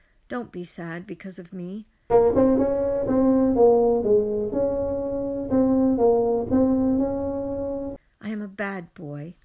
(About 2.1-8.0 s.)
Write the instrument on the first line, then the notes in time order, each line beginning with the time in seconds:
tuba
2.10 A#3
2.35 C4
2.57 C#4
3.07 C4
3.55 A#3
4.03 G#3
4.52 C#4
5.50 C4
5.98 A#3
6.51 C4
6.98 C#4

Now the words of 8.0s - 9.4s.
I am a bad boy.